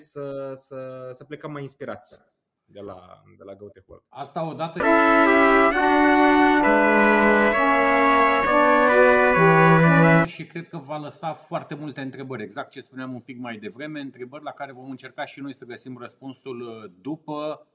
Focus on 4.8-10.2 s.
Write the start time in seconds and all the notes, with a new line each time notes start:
4.80 C#4 E4 A4 E5
5.26 G4
5.71 D4 F#4 F#5
6.62 G#3 B4 E5
7.51 A#3 C#4 C#5
8.45 B3 D4 D5
8.88 F#4 B4
9.33 E3 G4 C#5
9.82 C#4 D5
10.03 E5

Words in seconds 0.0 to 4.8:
să, să, să plecăm mai inspirați de la, de la GoTech World. Asta odată